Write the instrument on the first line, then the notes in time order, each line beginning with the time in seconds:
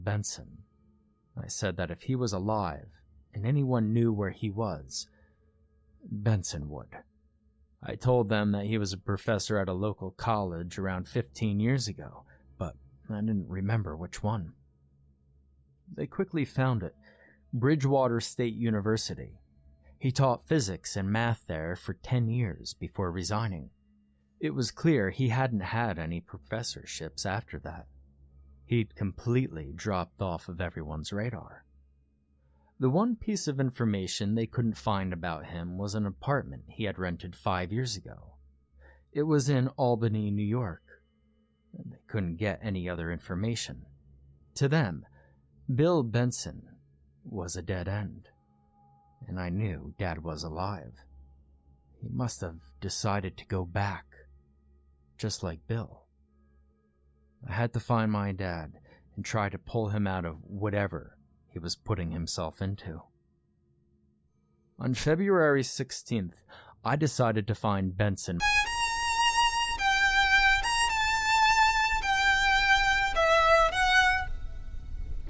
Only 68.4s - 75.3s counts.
violin
68.40 G#5
68.65 A#5
69.78 G5
70.63 A#5
70.89 A5
72.02 G5
73.15 E5
73.71 F#5